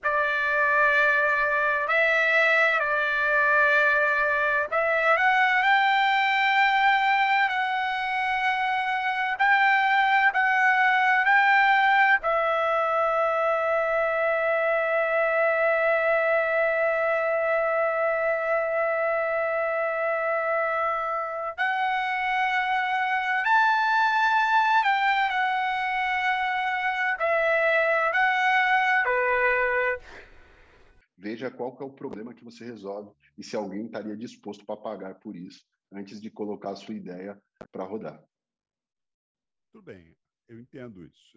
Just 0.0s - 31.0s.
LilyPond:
\new Staff \with { instrumentName = "trumpet" } { \time 4/4 \tempo 4 = 64 d''2 e''4 d''4~ | d''4 e''8 fis''8 g''2 | fis''2 g''4 fis''4 | g''4 e''2.~ |
e''1~ | e''2. fis''4~ | fis''4 a''4. g''8 fis''4~ | fis''4 e''4 fis''4 b'4 | }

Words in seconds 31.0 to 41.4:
veja qual que é o problema que você resolve e se alguém estaria disposto para pagar por isso antes de colocar a sua ideia para rodar. Tudo bem, eu entendo isso.